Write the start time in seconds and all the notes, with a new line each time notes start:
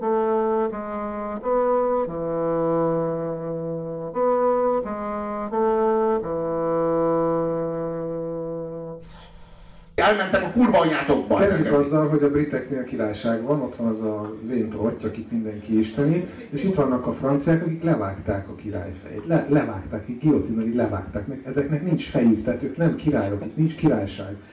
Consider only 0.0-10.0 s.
0.00 A3
0.71 G#3
1.42 B3
2.06 E3
4.12 B3
4.84 G#3
5.50 A3
6.22 E3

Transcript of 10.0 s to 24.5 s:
elmentek a kurva anyátokba. Kezdjük azzal, hogy a briteknél királyság van, ott van az a véntorty, akit mindenki isteni, és itt vannak a franciák, akik levágták a király fejét. Le, levágták, így guillotinali levágták meg. Ezeknek nincs fejük, tehát ők nem királyok, itt nincs királyság.